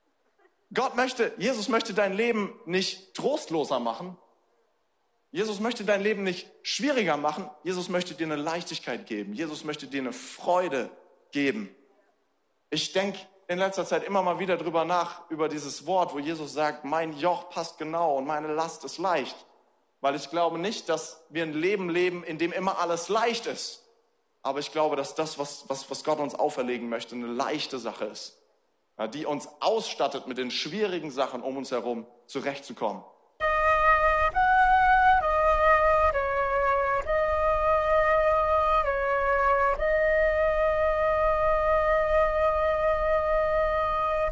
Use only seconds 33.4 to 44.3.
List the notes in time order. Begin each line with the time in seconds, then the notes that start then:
33.40 D#5
34.33 F#5
35.21 D#5
36.12 C#5
37.05 D#5
38.84 C#5
39.77 D#5